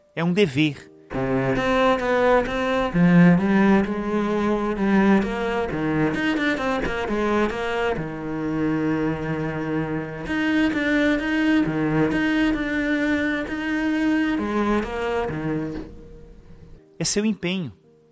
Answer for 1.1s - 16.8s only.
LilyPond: \new Staff \with { instrumentName = "cello" } { \time 4/4 \tempo 4 = 131 c4 c'4 b4 c'4 | f4 g4 gis2 | g4 ais4 dis4 dis'8 d'8 | c'8 ais8 gis4 ais4 dis4~ |
dis1 | dis'4 d'4 dis'4 dis4 | dis'4 d'2 dis'4~ | dis'4 gis4 ais4 dis4 | }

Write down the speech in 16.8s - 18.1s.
é seu empenho.